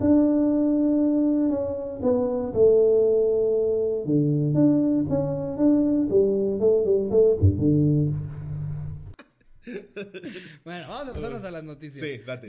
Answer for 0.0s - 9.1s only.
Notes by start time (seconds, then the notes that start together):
0.00 D4
1.49 C#4
2.02 B3
2.53 A3
4.05 D3
4.54 D4
5.09 C#4
5.57 D4
6.09 G3
6.60 A3
6.85 G3
7.10 A3
7.40 G2
7.58 D3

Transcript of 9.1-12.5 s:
Bueno, vamos a pasarnos a las noticias. Sí, date.